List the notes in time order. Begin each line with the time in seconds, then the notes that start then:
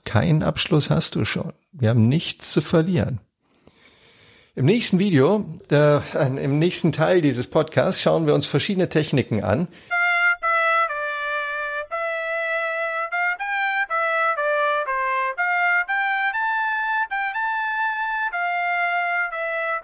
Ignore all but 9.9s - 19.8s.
9.90 F5
10.42 E5
10.88 D5
11.90 E5
13.11 F5
13.38 G5
13.89 E5
14.36 D5
14.86 C5
15.37 F5
15.87 G5
16.33 A5
17.09 G5
17.34 A5
18.32 F5
19.31 E5